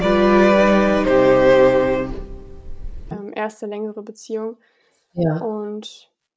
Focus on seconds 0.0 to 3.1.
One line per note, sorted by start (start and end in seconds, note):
0.00 1.05 G3
0.00 0.54 F4
0.00 1.06 B4
0.00 1.03 D5
0.55 2.10 D#4
1.03 2.11 C3
1.03 2.11 G4
1.03 2.07 C5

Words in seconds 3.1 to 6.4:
Ähm, erste längere Beziehung. Ja. Und